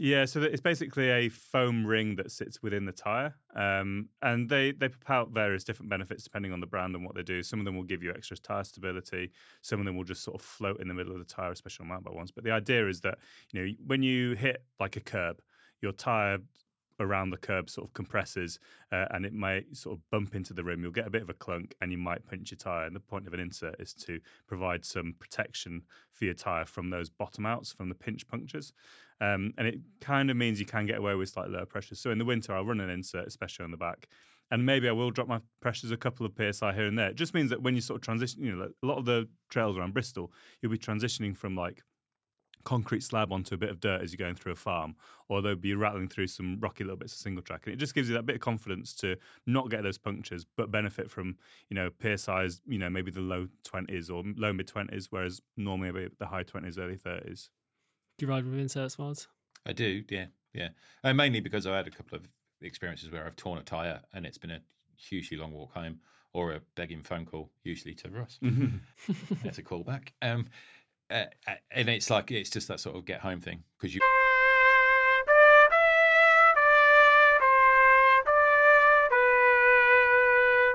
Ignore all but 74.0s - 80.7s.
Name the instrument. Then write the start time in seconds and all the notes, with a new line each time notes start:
trumpet
74.00 C5
75.27 D5
75.70 E5
76.55 D5
77.40 C5
78.26 D5
79.10 B4